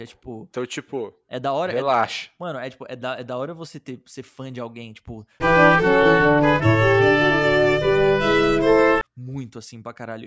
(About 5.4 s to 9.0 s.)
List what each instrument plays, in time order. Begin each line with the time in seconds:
5.40 tuba E3, horn E4, oboe G4, violin B4
5.57 horn D4
5.77 tuba F#3, oboe F#4, violin A4
5.83 horn C#4
6.01 tuba E3
6.18 tuba D3, horn D4
6.41 oboe G#4, violin B4
6.59 tuba A2, horn E4, oboe A4, violin C#5
6.80 horn G4
6.99 tuba D3, violin D5
7.20 horn F#4
7.30 horn E4
7.42 horn F#4
7.81 tuba G3, horn G4, oboe B4
8.20 tuba G#3, horn E4, violin E5
8.60 tuba A3, oboe A4, violin C5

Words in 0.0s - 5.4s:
É tipo. Então, tipo, É da hora. é- relaxa. mano, é tipo, é da, é da hora você ter, ser fã de alguém, tipo,